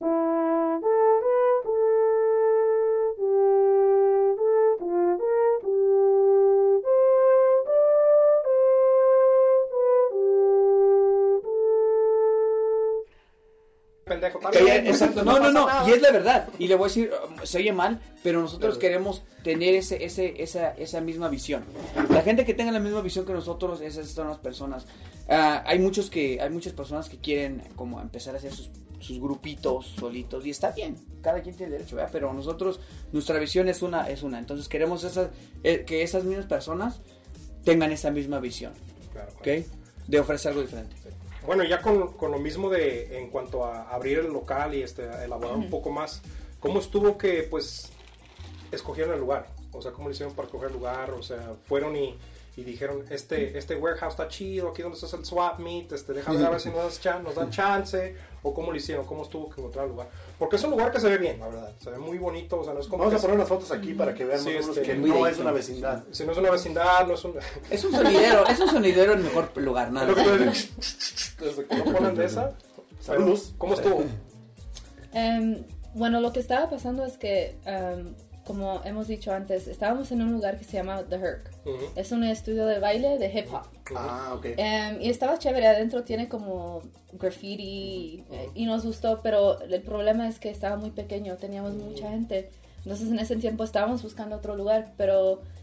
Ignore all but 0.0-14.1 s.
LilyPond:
\new Staff \with { instrumentName = "horn" } { \time 4/4 \tempo 4 = 147 e'2 a'4 b'4 | a'2.~ a'8. g'16~ | g'2~ g'8. a'4 f'16~ | f'8. ais'4 g'2~ g'16~ |
g'8. c''2 d''4~ d''16~ | d''8. c''2. b'16~ | b'8. g'2.~ g'16 | a'1 | }